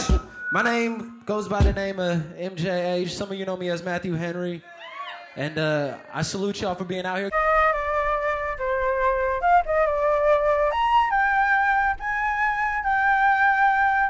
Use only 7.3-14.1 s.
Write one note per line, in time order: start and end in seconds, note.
7.31 7.72 D#5
7.72 8.57 D5
8.58 9.41 C5
9.41 9.62 F5
9.65 9.86 D#5
9.86 10.71 D5
10.71 11.10 A#5
11.10 11.95 G5
11.99 12.83 G#5
12.83 14.09 G5